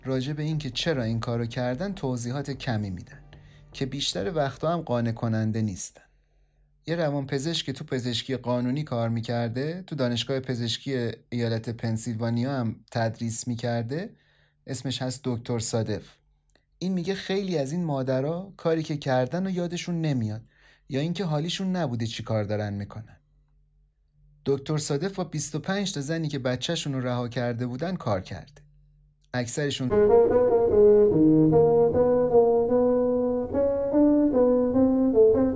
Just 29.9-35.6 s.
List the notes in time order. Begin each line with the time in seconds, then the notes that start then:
29.90 G#3
30.08 A#3
30.30 B3
30.49 A#3
30.70 G#3
31.11 D#3
31.51 A#3
31.93 B3
32.29 A#3
32.68 B3
33.52 C#4
33.92 D4
34.33 B3
34.73 C4
35.13 A3
35.34 C4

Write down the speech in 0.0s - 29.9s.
راجع به اینکه چرا این کارو کردن توضیحات کمی میدن که بیشتر وقتا هم قانع کننده نیستن. یه روان پزشک که تو پزشکی قانونی کار می‌کرده تو دانشگاه پزشکی ایالت پنسیلوانیا هم تدریس می‌کرده اسمش هست دکتر صادف این میگه خیلی از این مادرها کاری که کردن و یادشون نمیاد یا اینکه حالیشون نبوده چی کار دارن می‌کنن. دکتر صادف با 25 تا زنی که بچهشون رو رها کرده بودن کار کرده. اکثرشون